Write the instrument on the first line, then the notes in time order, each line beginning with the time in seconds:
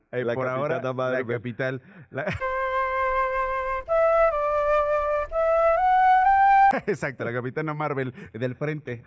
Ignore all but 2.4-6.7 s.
flute
2.40 C5
3.87 E5
4.30 D5
5.31 E5
5.76 F#5
6.24 G5